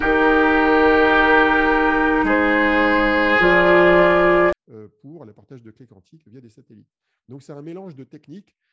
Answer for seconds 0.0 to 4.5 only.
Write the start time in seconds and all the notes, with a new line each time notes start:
0.00 D#3 D#4 G4 A#4
2.23 G#3 G#4 C5
3.39 F3 F4 D5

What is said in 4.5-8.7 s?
euh, pour le partage de clés quantiques via des satellites. Donc c'est un mélange de techniques